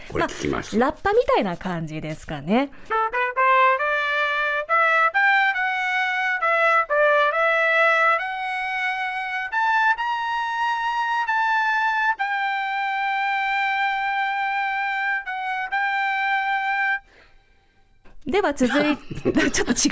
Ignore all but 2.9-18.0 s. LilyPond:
\new Staff \with { instrumentName = "trumpet" } { \time 4/4 \tempo 4 = 136 a'8 b'8 c''4 d''2 | e''4 g''4 fis''2 | e''4 d''4 e''2 | fis''2. a''4 |
ais''2. a''4~ | a''4 g''2.~ | g''1 | fis''4 g''2. | }